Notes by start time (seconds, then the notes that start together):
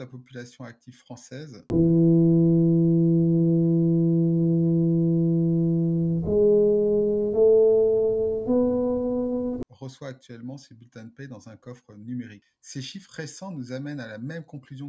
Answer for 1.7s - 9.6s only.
1.70 E3
6.25 G#3
7.33 A3
8.46 B3